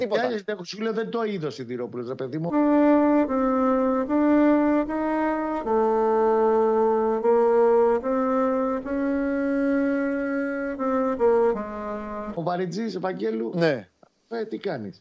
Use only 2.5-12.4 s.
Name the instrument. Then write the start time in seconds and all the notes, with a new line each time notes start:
bassoon
2.50 D4
3.27 C4
4.07 D4
4.87 D#4
5.64 A3
7.21 A#3
8.02 C4
8.84 C#4
10.77 C4
11.18 A#3
11.53 G#3